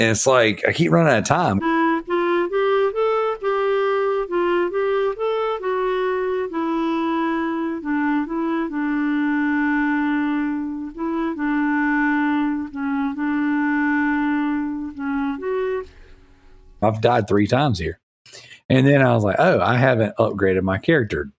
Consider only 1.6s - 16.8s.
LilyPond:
\new Staff \with { instrumentName = "clarinet" } { \time 4/4 \tempo 4 = 135 e'4 f'4 g'4 a'4 | g'2 f'4 g'4 | a'4 fis'2 e'4~ | e'2 d'4 e'4 |
d'1~ | d'4 e'4 d'2~ | d'4 cis'4 d'2~ | d'2 cis'4 fis'4 | }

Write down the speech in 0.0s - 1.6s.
And it's like, I keep running out of time.